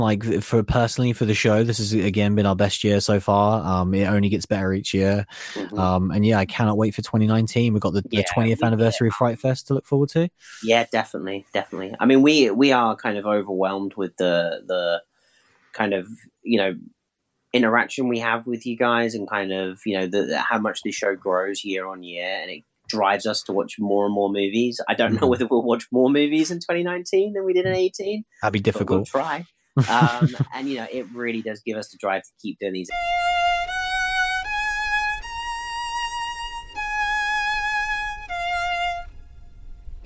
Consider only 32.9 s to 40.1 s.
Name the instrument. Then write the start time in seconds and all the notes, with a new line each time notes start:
violin
32.90 F5
33.67 F#5
34.44 G#5
35.22 A#5
36.75 G#5
38.28 F5